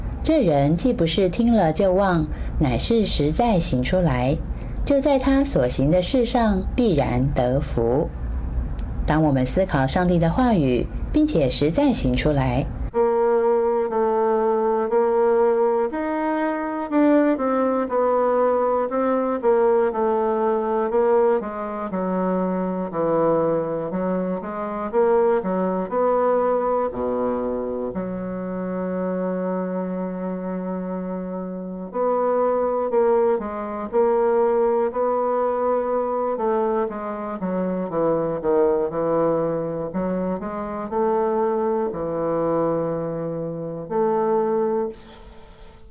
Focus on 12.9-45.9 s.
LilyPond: \new Staff \with { instrumentName = "bassoon" } { \time 4/4 \tempo 4 = 60 ais4 a4 ais4 dis'4 | d'8 c'8 b4 c'8 ais8 a4 | ais8 gis8 fis4 e4 fis8 gis8 | ais8 fis8 b4 b,4 fis4~ |
fis2. b4 | ais8 gis8 ais4 b4. a8 | gis8 fis8 e8 dis8 e4 fis8 gis8 | a4 e2 a4 | }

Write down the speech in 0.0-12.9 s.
这人既不是听了就忘，乃是实在行出来，就在他所行的事上必然得福。”当我们思考上帝的话语，并且实在行出来，